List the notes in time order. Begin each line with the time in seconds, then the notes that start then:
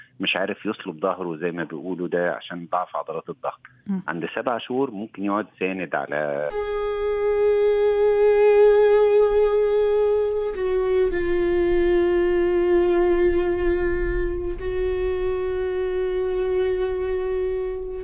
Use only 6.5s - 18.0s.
6.50 G#4
10.54 F#4
11.11 F4
14.59 F#4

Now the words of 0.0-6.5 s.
مش عارف يصلب ظهره زي ما بيقولوا ده عشان ضعف عضلات الظهر عند سبع شهور ممكن يقعد ساند على